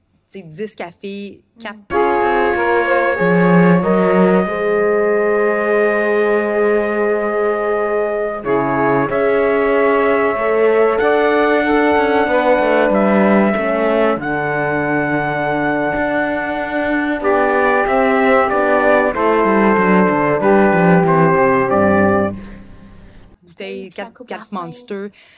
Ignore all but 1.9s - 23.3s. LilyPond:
<<
  \new Staff \with { instrumentName = "trumpet" } { \time 4/4 \tempo 4 = 94 cis''2. dis''4~ | dis''1~ | dis''2~ dis''16 cis''4 e''8.~ | e''2~ e''16 fis''4.~ fis''16~ |
fis''4~ fis''16 e''2 fis''8.~ | fis''1 | d''4 e''4 d''4 c''4~ | c''4 b'4 c''4 d''4 | }
  \new Staff \with { instrumentName = "saxophone" } { \time 4/4 gis'4 ais'8 c''8 cis''2 | c''1~ | c''2~ c''16 gis'4 cis''8.~ | cis''2~ cis''16 d''4 a'8.~ |
a'16 b'2 a'4.~ a'16~ | a'1 | g'2. a'4~ | a'4 g'2. | }
  \new Staff \with { instrumentName = "horn" } { \time 4/4 f'2 gis'4 ais'4 | gis'1~ | gis'2~ gis'16 e'4 gis'8.~ | gis'4~ gis'16 a'2 d'8.~ |
d'2~ d'16 cis'4 d'8.~ | d'1~ | d'4 c'4 d'4 e'4 | d'2 c'2 | }
  \new Staff \with { instrumentName = "cello" } { \time 4/4 cis'8 c'8 ais4 f4 fis4 | gis1~ | gis2~ gis16 cis4 cis'8.~ | cis'4~ cis'16 a4 d'4. cis'16~ |
cis'16 b8 a8 g4 a4 d8.~ | d2 d'2 | b4 c'4 b4 a8 g8 | fis8 d8 g8 f8 e8 c8 g,4 | }
>>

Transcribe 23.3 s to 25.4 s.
bouteilles, 4, 4 monsters, tu